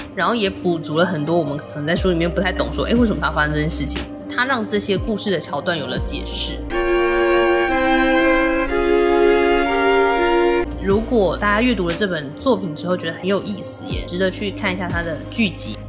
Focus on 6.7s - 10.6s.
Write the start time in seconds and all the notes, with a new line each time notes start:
6.70 A#3 F4 C#5 G5
7.68 C4 E4 C5
8.20 C#4
8.68 F4 G#4 F5
9.65 G4 A#4
10.17 F4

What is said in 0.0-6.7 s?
然后也补足了很多我们可能在书里面不太懂，说，哎，为什么他发生这件事情？他让这些故事的桥段有了解释。